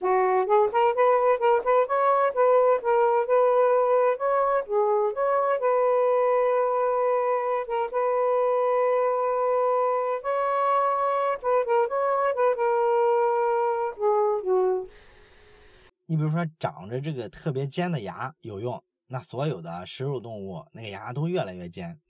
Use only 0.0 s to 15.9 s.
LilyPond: \new Staff \with { instrumentName = "saxophone" } { \time 4/4 \tempo 4 = 129 fis'4 gis'8 ais'8 b'4 ais'8 b'8 | cis''4 b'4 ais'4 b'4~ | b'4 cis''4 gis'4 cis''4 | b'1~ |
b'8 ais'8 b'2.~ | b'2 cis''2~ | cis''8 b'8 ais'8 cis''4 b'8 ais'4~ | ais'2 gis'4 fis'4 | }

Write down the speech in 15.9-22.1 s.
你比如说，长着这个特别尖的牙有用，那所有的食肉动物那个牙都越来越尖。